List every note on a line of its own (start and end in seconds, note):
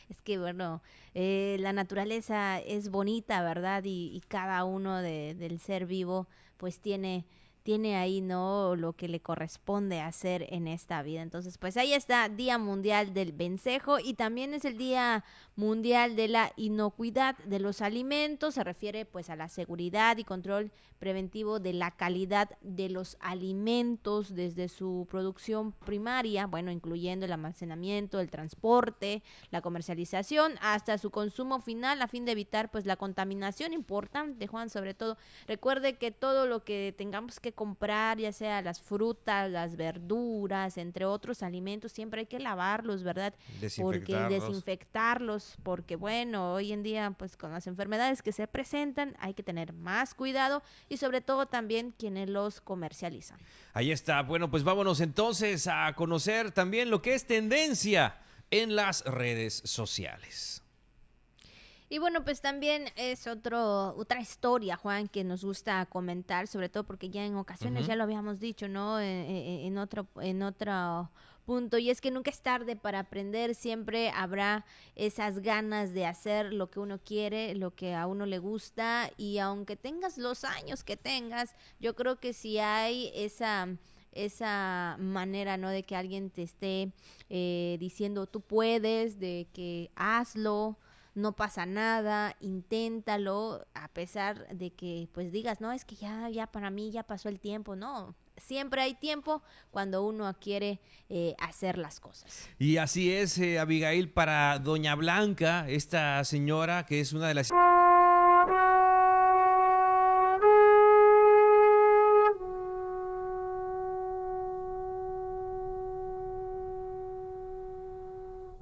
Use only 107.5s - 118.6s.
107.50 108.47 F4
108.48 110.41 F#4
110.41 112.33 G#4
112.33 118.62 F#4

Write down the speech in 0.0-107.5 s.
Es que, bueno, eh, la naturaleza es bonita, ¿verdad? Y, y cada uno de, del ser vivo, pues tiene tiene ahí, ¿no? Lo que le corresponde hacer en esta vida. Entonces, pues ahí está, Día Mundial del Vencejo y también es el Día Mundial de la Inocuidad de los Alimentos. Se refiere pues a la seguridad y control preventivo de la calidad de los alimentos desde su producción primaria, bueno, incluyendo el almacenamiento, el transporte, la comercialización, hasta su consumo final a fin de evitar pues la contaminación importante, Juan, sobre todo. Recuerde que todo lo que tengamos que comprar, ya sea las frutas, las verduras, entre otros alimentos, siempre hay que lavarlos, ¿verdad? Porque desinfectarlos, porque bueno, hoy en día pues con las enfermedades que se presentan hay que tener más cuidado y sobre todo también quienes los comercializan. Ahí está, bueno, pues vámonos entonces a conocer también lo que es tendencia en las redes sociales. Y bueno, pues también es otro, otra historia, Juan, que nos gusta comentar, sobre todo porque ya en ocasiones ya lo habíamos dicho, ¿no? En, e, en, otro, en otro punto. Y es que nunca es tarde para aprender, siempre habrá esas ganas de hacer lo que uno quiere, lo que a uno le gusta. Y aunque tengas los años que tengas, yo creo que si hay esa esa manera, ¿no? De que alguien te esté eh, diciendo tú puedes, de que hazlo, no pasa nada, inténtalo, a pesar de que pues digas, no, es que ya, ya para mí ya pasó el tiempo, no. Siempre hay tiempo cuando uno quiere eh, hacer las cosas. Y así es, eh, Abigail, para Doña Blanca, esta señora que es una de las